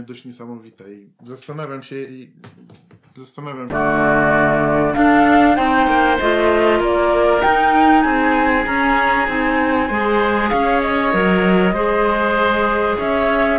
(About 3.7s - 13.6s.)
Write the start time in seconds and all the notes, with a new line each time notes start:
3.70 D3 A3 F#4 D5
4.93 D4 A4 F5
5.54 C4 D#4 C5 G5
5.86 A#3
6.19 A3 F4 D#5
6.79 A#3 A#4 D5
7.40 D#4 G5
8.01 C4 G#4 G#5
8.64 C#4 A#5
9.26 C4 D#4 G#5
9.86 G#3 G#4 C5
10.49 C#4 C#5 F5
10.80 D#5
11.12 F#3 A#4
11.71 G#3 G#4 C5
12.97 C#4 C#5 E5